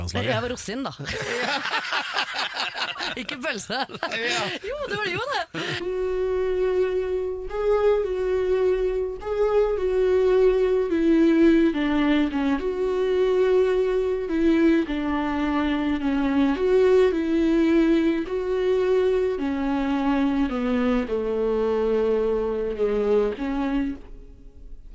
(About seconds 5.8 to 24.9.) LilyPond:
\new Staff \with { instrumentName = "viola" } { \time 4/4 \tempo 4 = 106 fis'2. gis'4 | fis'2 gis'4 fis'4~ | fis'4 e'4. d'4 cis'8 | fis'2. e'4 |
d'2 cis'4 fis'4 | e'2 fis'2 | cis'2 b4 a4~ | a2 gis4 cis'4 | }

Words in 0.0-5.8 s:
Jeg var rosin, da. Ikke pølse. Jo, det var det jo det.